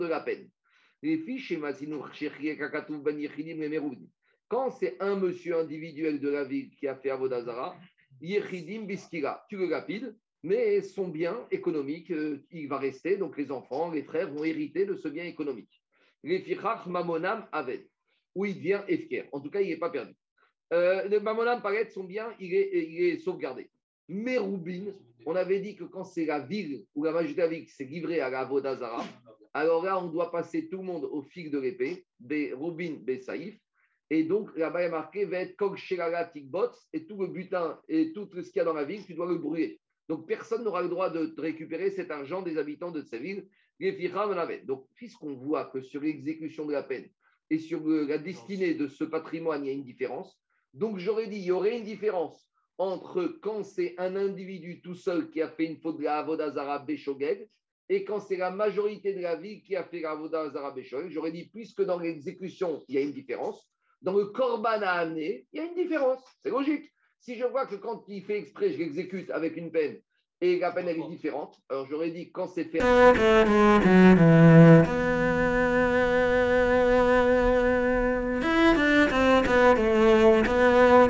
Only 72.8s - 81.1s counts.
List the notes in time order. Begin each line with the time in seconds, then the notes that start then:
72.80 B3
73.17 A3
73.46 G#3
73.84 F#3
74.16 E3
74.85 B3
78.42 E4
78.75 D4
79.10 C4
79.45 B3
79.76 A3
80.46 B3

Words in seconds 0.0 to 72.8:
de la peine. Les fiches, quand c'est un monsieur individuel de la ville qui a fait Avodazara, Yechidim Biskira, tu le lapides, mais son bien économique, euh, il va rester, donc les enfants, les frères vont hériter de ce bien économique. Les Fichach Mamonam Aved, où il devient Efker. En tout cas, il n'est pas perdu. Euh, Mamonam son bien, il est sauvegardé. Mais Roubin, on avait dit que quand c'est la ville ou la majorité qui s'est livrée à la Avodazara, alors là, on doit passer tout le monde au fil de l'épée, Roubin, Be Saïf. Et donc, là-bas, il est marqué va être Kog Shelala Tikbots, et tout le butin et tout ce qu'il y a dans la ville, tu dois le brûler. Donc, personne n'aura le droit de récupérer cet argent des habitants de cette ville. Donc, puisqu'on voit que sur l'exécution de la peine et sur la destinée de ce patrimoine, il y a une différence, donc j'aurais dit, il y aurait une différence entre quand c'est un individu tout seul qui a fait une faute de la Avodazara Beshogeg et quand c'est la majorité de la ville qui a fait la Avodazara Beshogeg. J'aurais dit, puisque dans l'exécution, il y a une différence, dans le Corban à amener, il y a une différence. C'est logique. Si je vois que quand il fait exprès, je l'exécute avec une peine et la peine est différente, alors j'aurais dit, quand c'est fait